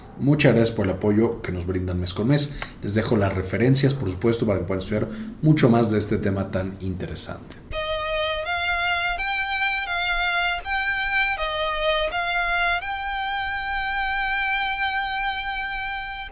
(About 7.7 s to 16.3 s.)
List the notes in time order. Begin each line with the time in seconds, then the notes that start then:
7.72 D#5
8.45 F5
9.17 G5
9.86 F5
10.64 G5
11.37 D#5
12.11 F5
12.81 G5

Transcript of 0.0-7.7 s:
Muchas gracias por el apoyo que nos brindan mes con mes. Les dejo las referencias, por supuesto, para que puedan estudiar mucho más de este tema tan interesante.